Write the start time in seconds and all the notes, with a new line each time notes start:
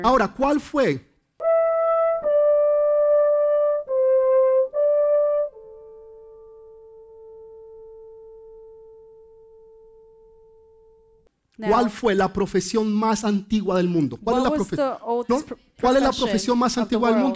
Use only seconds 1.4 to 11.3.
1.40 E5
2.22 D5
3.87 C5
4.73 D5
5.52 A4